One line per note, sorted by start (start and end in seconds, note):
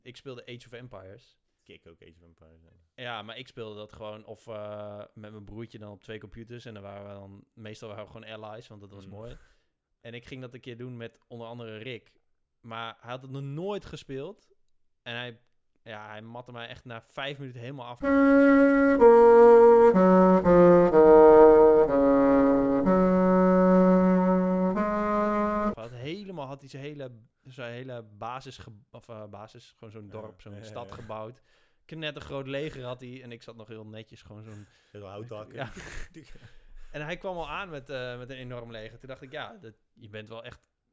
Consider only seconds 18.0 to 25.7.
18.02 18.99 C#4
18.99 19.93 A#3
19.93 20.41 F#3
20.43 20.90 F3
20.90 21.86 D#3
21.86 22.83 C#3
22.84 24.74 F#3
24.74 25.71 G#3